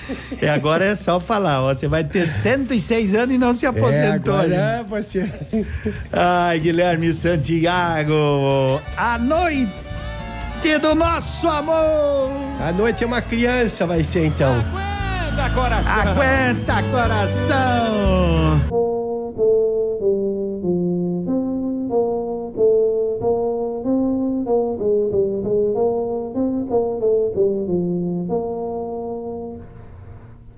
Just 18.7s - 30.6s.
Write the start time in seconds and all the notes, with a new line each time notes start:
18.70 A#3
19.36 A3
20.00 G3
20.62 F3
21.26 C4
21.89 A#3
22.56 A3
23.20 A#3
23.84 C4
24.46 A#3
24.79 G#3
25.11 G3
25.44 G#3
25.74 A#3
26.34 C4
26.70 A#3
27.00 A3
27.35 G3
27.67 F3
28.29 A#3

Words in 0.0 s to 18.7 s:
E agora é só falar, ó, você vai ter 106 anos e não se aposentou. É, né? você. Ai, Guilherme Santiago, a noite do nosso amor. A noite é uma criança, vai ser então. Aguenta, coração. Aguenta, coração.